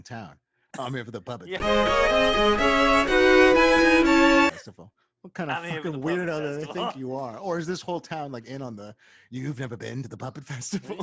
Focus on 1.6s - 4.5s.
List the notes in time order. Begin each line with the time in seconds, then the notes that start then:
1.60 G#3 G#4 C5 D#5
1.85 A#3 C#5
2.09 C4 D#5
2.36 G#3
2.57 C#4 C#5 E5
3.07 D#4 F#4 B4 F#5
3.53 E4 G#5
3.82 D#4
4.02 C#4 C#5 A5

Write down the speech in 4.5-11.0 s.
festival. What kind of fucking weirdo do they think you are? Or is this whole town like in on the you've never been to the puppet festival?